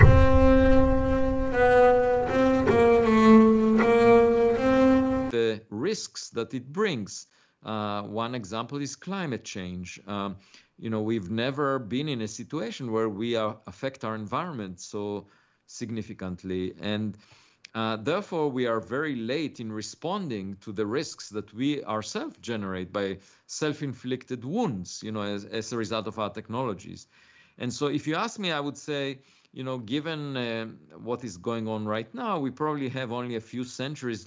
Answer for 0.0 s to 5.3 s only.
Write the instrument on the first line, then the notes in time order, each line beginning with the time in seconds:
double bass
0.02 C4
1.52 B3
2.29 C4
2.69 A#3
3.04 A3
3.81 A#3
4.57 C4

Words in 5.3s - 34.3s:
the risks that it brings. Uh, one example is climate change. Um, you know, we've never been in a situation where we affect our environment so significantly. And uh, therefore, we are very late in responding to the risks that we ourselves generate by self-inflicted wounds, you know, as, as a result of our technologies. And so, if you ask me, I would say, you know, given uh, what is going on right now, we probably have only a few centuries